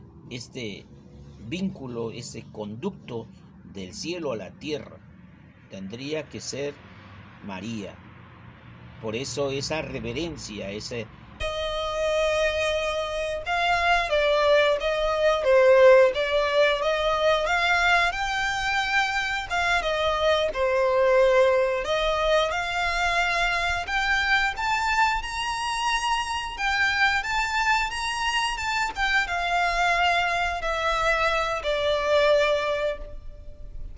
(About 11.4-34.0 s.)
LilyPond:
\new Staff \with { instrumentName = "violin" } { \time 4/4 \tempo 4 = 89 dis''2. f''4 | d''4 dis''4 c''4 d''4 | dis''4 f''4 g''2 | f''8 dis''4 c''2 dis''8~ |
dis''8 f''2 g''4 a''8~ | a''8 ais''2 g''4 a''8~ | a''8 ais''4 a''8 g''8 f''4.~ | f''8 e''4. d''2 | }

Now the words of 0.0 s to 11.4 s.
este vínculo, ese conducto del cielo a la tierra. Tendría que ser María. Por eso esa reverencia, ese,